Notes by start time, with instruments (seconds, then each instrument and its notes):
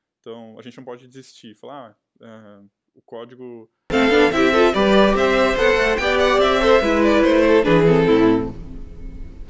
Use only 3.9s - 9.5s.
3.90 cello A3, viola C4, violin A4 F5
4.10 cello B3, viola D4
4.31 cello C4, viola E4, violin G4 E5
4.52 viola F4, violin A4
4.73 cello G3, viola G4, violin B4 D5
5.14 cello C4, violin C5 E5
5.57 cello B3, viola A4, violin F#5
5.75 cello A3
5.96 cello B3, viola G4, violin D5 G5
6.19 violin F#5
6.37 cello C4, violin E5
6.60 viola A4, violin C5
6.81 cello G#3, viola E4, violin B4
7.03 violin D5
7.23 cello A3, violin C5
7.46 violin A4
7.63 cello E3, viola D4, violin G#4 B4
7.87 viola C4, violin A4
8.06 cello A2, violin E4